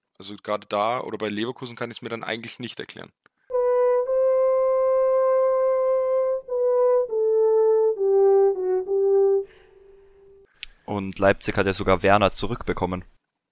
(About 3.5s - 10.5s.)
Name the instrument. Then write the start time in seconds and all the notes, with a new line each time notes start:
horn
3.50 B4
4.06 C5
6.48 B4
7.09 A4
7.96 G4
8.54 F#4
8.86 G4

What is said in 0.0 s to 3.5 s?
Also gerade da oder bei Leverkusen kann ich es mir dann eigentlich nicht erklären.